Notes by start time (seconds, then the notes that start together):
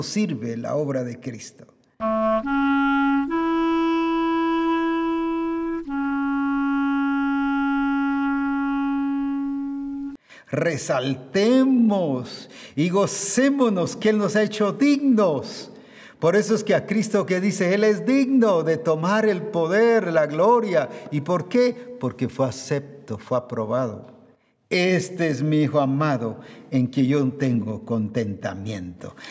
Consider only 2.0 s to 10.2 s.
2.00 A3
2.42 C#4
3.27 E4
5.85 C#4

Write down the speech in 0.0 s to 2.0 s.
sirve la obra de Cristo.